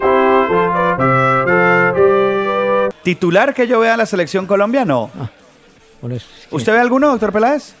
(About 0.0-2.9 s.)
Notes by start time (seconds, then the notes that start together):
0.00 C4 E4 G4 C5
0.47 F3 F4 A4
0.73 B4 D5
0.96 C3 G4 C5 E5
1.45 F3 A4 F5
1.93 G3 G4 D5
2.44 B4